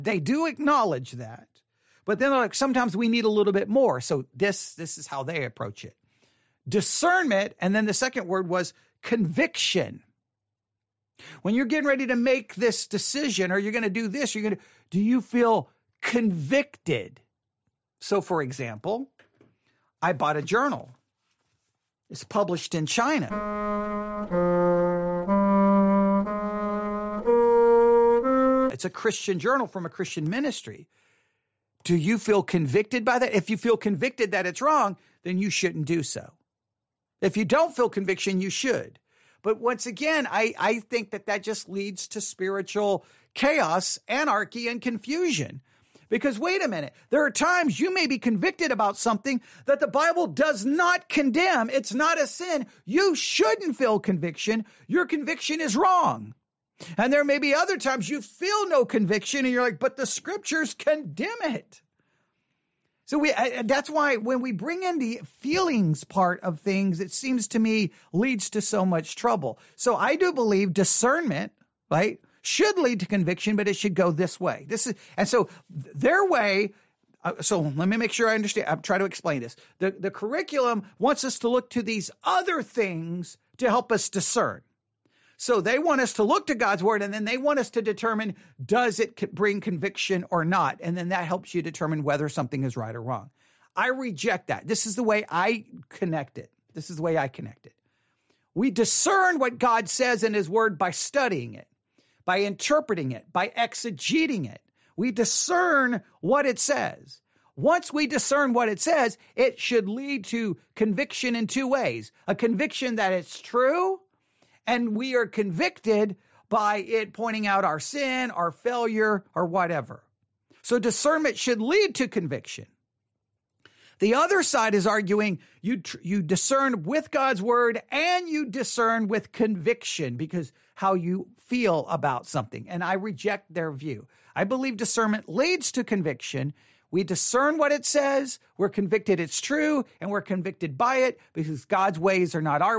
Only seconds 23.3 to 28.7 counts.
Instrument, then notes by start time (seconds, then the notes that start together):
bassoon
23.30 G#3
24.30 F3
25.26 G3
26.24 G#3
27.24 A#3
28.22 C4